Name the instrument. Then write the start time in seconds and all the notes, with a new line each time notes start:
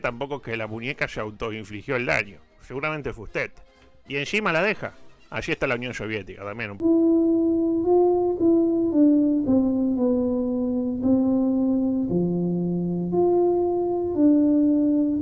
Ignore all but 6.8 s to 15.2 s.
tuba
6.80 E4
7.84 F4
8.39 E4
8.91 D4
9.46 C4
9.96 B3
11.02 C4
12.09 F3
13.12 F4
14.14 D4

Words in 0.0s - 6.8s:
tampoco que la muñeca se autoinfligió el daño. Seguramente fue usted. Y encima la deja. Así está la Unión Soviética, también un